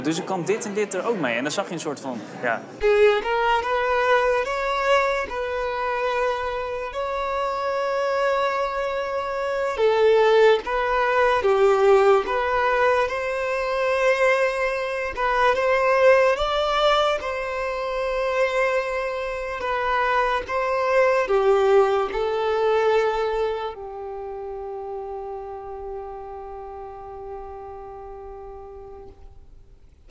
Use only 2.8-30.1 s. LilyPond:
\new Staff \with { instrumentName = "violin" } { \time 4/4 \tempo 4 = 73 gis'8 ais'8 b'4 cis''4 b'4~ | b'4 cis''2.~ | cis''8 a'4 b'4 g'4 b'8~ | b'8 c''2~ c''8 b'8 c''8~ |
c''8 d''4 c''2~ c''8~ | c''8 b'4 c''4 g'4 a'8~ | a'4. g'2~ g'8~ | g'1 | }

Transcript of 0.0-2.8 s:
Dus ik kan dit en dit er ook mee. En dan zag je een soort van, ja,